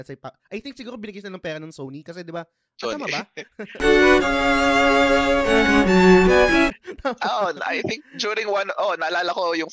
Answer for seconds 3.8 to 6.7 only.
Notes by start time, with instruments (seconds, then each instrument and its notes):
3.80 cello D4, viola F#4, violin A4 F#5
4.01 violin B4
4.20 cello C#4, viola G#4, violin C#5 F5
5.44 cello A3, viola C#4, violin F#5
5.66 cello G#3
5.85 cello F#3, viola F#4, violin A5
6.26 cello B3, violin D5 G#5
6.48 cello C#4, viola E4, violin E5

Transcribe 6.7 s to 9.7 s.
oh, I think during one oh, naalala ko yung